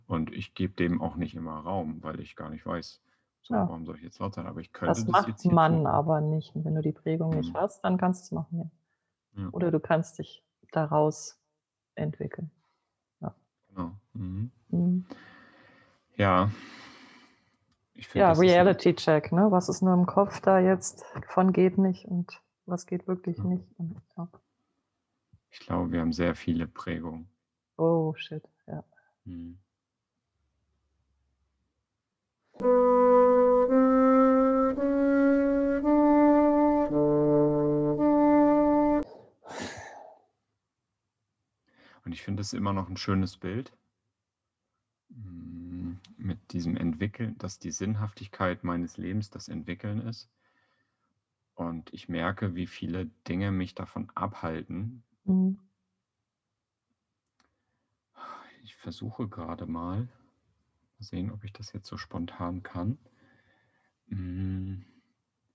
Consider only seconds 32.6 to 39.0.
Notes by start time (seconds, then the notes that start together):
32.60 B3
33.67 C4
34.75 C#4
35.81 D4
36.89 D3
37.96 D4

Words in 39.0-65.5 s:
Und ich finde es immer noch ein schönes Bild mit diesem Entwickeln, dass die Sinnhaftigkeit meines Lebens das Entwickeln ist. Und ich merke, wie viele Dinge mich davon abhalten. Mhm. Ich versuche gerade mal, mal sehen, ob ich das jetzt so spontan kann. Hm.